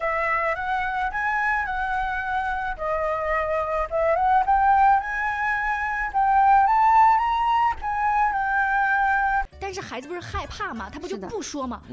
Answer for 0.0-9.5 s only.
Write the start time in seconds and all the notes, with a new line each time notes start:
0.00 E5
0.55 F#5
1.11 G#5
1.65 F#5
2.76 D#5
3.90 E5
4.15 F#5
4.45 G5
5.00 G#5
6.13 G5
6.66 A5
7.18 A#5
7.81 G#5
8.32 G5